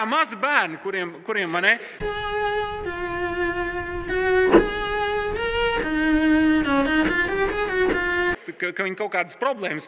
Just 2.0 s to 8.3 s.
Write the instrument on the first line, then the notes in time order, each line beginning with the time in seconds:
cello
2.00 G#4
2.85 F4
4.08 F#4
4.58 G#4
5.36 A#4
5.82 D#4
6.64 C#4
6.85 D#4
7.08 F4
7.28 G4
7.50 G#4
7.69 F#4
7.92 F4